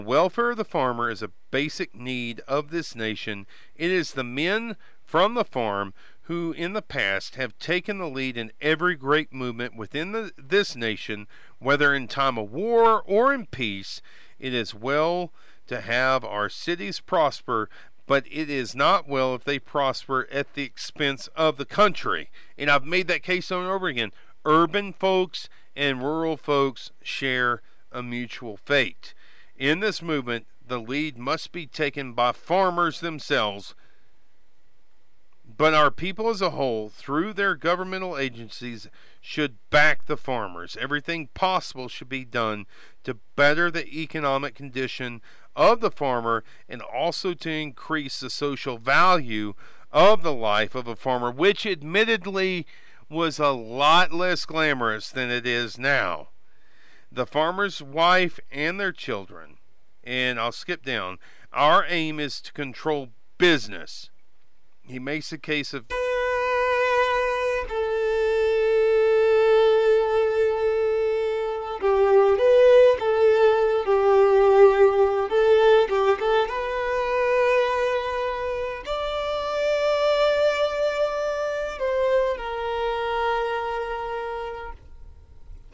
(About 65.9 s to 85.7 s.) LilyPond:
\new Staff \with { instrumentName = "violin" } { \time 4/4 \tempo 4 = 102 b'2. a'4~ | a'1~ | a'2 g'4 b'4 | a'4. g'2~ g'8 |
a'4 g'8 a'8 b'2~ | b'2 d''2~ | d''2. c''4 | ais'1 | }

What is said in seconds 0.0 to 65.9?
welfare of the farmer is a basic need of this nation. It is the men from the farm who in the past have taken the lead in every great movement within the, this nation, whether in time of war or in peace. It is well to have our cities prosper, but it is not well if they prosper at the expense of the country. And I've made that case over and over again urban folks and rural folks share a mutual fate. In this movement, the lead must be taken by farmers themselves, but our people as a whole, through their governmental agencies, should back the farmers. Everything possible should be done to better the economic condition of the farmer and also to increase the social value of the life of a farmer, which admittedly was a lot less glamorous than it is now. the farmer's wife and their children. And I'll skip down. Our aim is to control business. He makes a case of,